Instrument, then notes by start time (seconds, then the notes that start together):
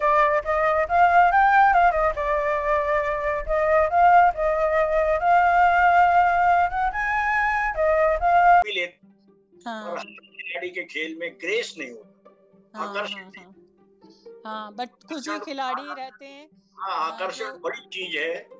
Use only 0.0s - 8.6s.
flute
0.00 D5
0.44 D#5
0.88 F5
1.31 G5
1.73 F5
1.91 D#5
2.15 D5
3.46 D#5
3.89 F5
4.34 D#5
5.19 F5
6.70 F#5
6.91 G#5
7.74 D#5
8.20 F5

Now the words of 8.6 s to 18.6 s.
भी लेते हाँ। और खिलाड़ी के खेल में ग्रेस नहीं होता। हाँ, आकर्षण हाँ, हाँ, हाँ बट कुछ ही खिलाड़ी रहते हैं। हाँ आकर्षण तो, बड़ी चीज़ है।